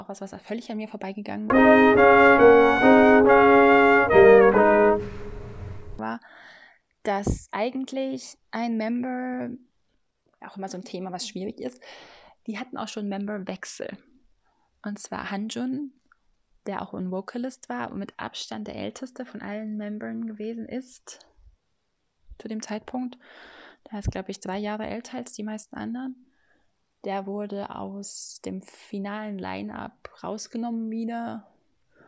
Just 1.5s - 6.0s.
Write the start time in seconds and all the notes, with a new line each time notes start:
1.50 C4 D#4 G#4 D#5
1.94 C#4 F5
2.38 A#3 A#4 F#5
2.80 C4 D#4 G#4
3.24 C#4 F5
4.05 A#3 A#4 D#5
4.13 G3
4.40 C#5
4.52 G#3 D#4 G#4 B4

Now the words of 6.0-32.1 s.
war, dass eigentlich ein Member, auch immer so ein Thema, was schwierig ist, die hatten auch schon Memberwechsel. Und zwar Hanjun, der auch ein Vocalist war und mit Abstand der älteste von allen Membern gewesen ist zu dem Zeitpunkt. Der ist, glaube ich, drei Jahre älter als die meisten anderen. Der wurde aus dem finalen Line-up rausgenommen wieder.